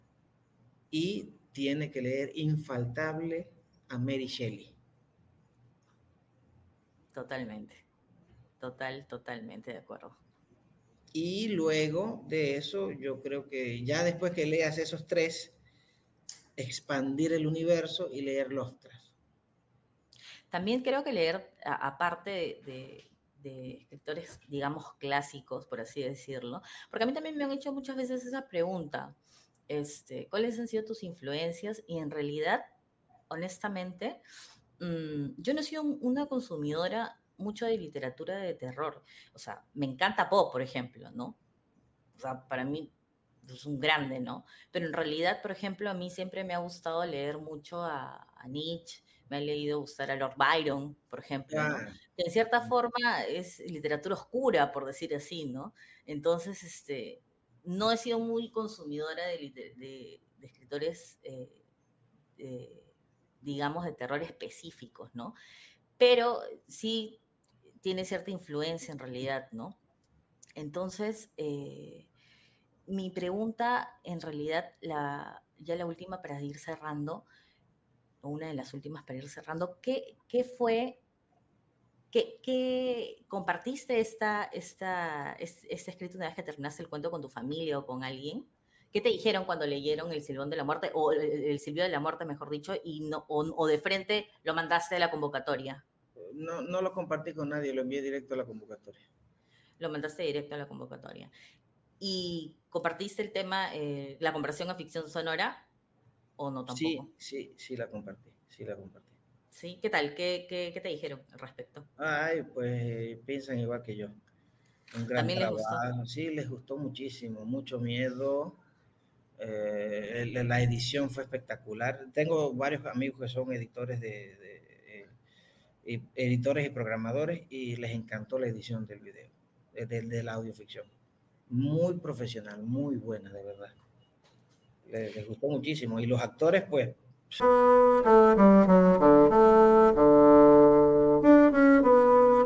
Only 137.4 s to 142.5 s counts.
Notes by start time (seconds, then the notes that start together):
137.40 B3
138.04 A3
138.36 G3
138.66 F#3
138.99 D3
139.29 A3
139.95 D3
141.21 D4
141.51 C#4
141.82 B3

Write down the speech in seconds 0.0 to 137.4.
y tiene que leer infaltable a Mary Shelley. Totalmente. Total, totalmente de acuerdo. Y luego de eso, yo creo que ya después que leas esos tres, expandir el universo y leer los tres. También creo que leer, aparte de, escritores, digamos, clásicos, por así decirlo, porque a mí también me han hecho muchas veces esa pregunta, este, ¿cuáles han sido tus influencias? Y en realidad, honestamente, Mm, yo no he sido una consumidora mucho de literatura de terror. O sea, me encanta Poe, por ejemplo, ¿no? O sea, para mí es un grande, ¿no? Pero en realidad, por ejemplo, a mí siempre me ha gustado leer mucho a, Nietzsche, me ha leído gustar a Lord Byron, por ejemplo, que en cierta forma es literatura oscura, por decir así, ¿no? Entonces, este, no he sido muy consumidora de, escritores eh, digamos, de terror específicos, ¿no? Pero sí tiene cierta influencia en realidad, ¿no? Entonces, eh, mi pregunta, en realidad, ya la última para ir cerrando, una de las últimas para ir cerrando, ¿qué, fue, qué, compartiste esta, esta, este escrito una vez que terminaste el cuento con tu familia o con alguien? ¿Qué te dijeron cuando leyeron El Silbón de la Muerte, o El, Silbido de la Muerte, mejor dicho, y no, o, de frente lo mandaste a la convocatoria? No, no lo compartí con nadie, lo envié directo a la convocatoria. Lo mandaste directo a la convocatoria. ¿Y compartiste el tema, eh, la conversión a ficción sonora, o no tampoco? Sí, sí, sí la compartí, sí la compartí. ¿Sí? ¿Qué tal? ¿Qué, qué, te dijeron al respecto? Ay, pues piensan igual que yo. Un gran ¿También Les gustó? Sí, les gustó muchísimo, mucho miedo, eh, la edición fue espectacular. Tengo varios amigos que son editores de, eh, editores y programadores y les encantó la edición del video, eh, del, del audioficción. Muy profesional, muy buena, de verdad. Les, gustó muchísimo. Y los actores, pues,